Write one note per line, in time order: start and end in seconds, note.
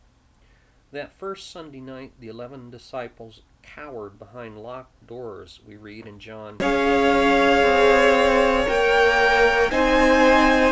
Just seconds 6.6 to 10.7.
6.60 7.62 C#4
6.60 8.65 G#4
6.60 9.70 C#5
6.60 8.68 F5
7.62 8.66 C4
8.65 9.71 A#3
8.65 9.69 A#4
8.65 9.71 G5
9.71 10.71 C4
9.71 10.71 D#4
9.71 10.71 C5
9.71 10.71 G#5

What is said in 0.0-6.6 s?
That first Sunday night, the eleven disciples cowered behind locked doors, we read in John